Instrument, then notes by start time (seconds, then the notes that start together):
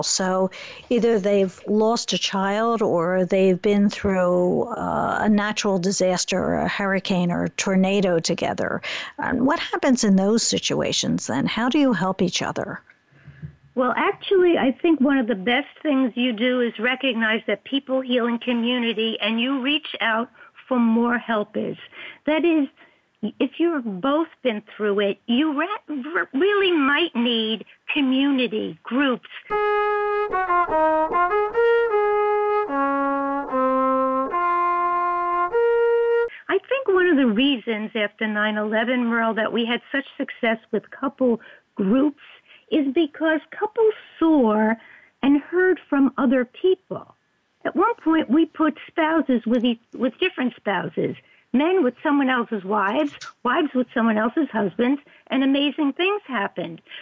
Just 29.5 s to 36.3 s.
trombone
29.50 G#4
30.32 F#4
30.48 F4
30.70 D#4
31.12 F4
31.30 G#4
31.53 A#4
31.89 G#4
32.67 C#4
33.50 C4
34.31 F4
35.51 A#4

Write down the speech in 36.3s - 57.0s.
I think one of the reasons after 9-11, Merle, that we had such success with couple groups is because couples saw and heard from other people. At one point, we put spouses with, each, with different spouses, men with someone else's wives, wives with someone else's husbands, and amazing things happened.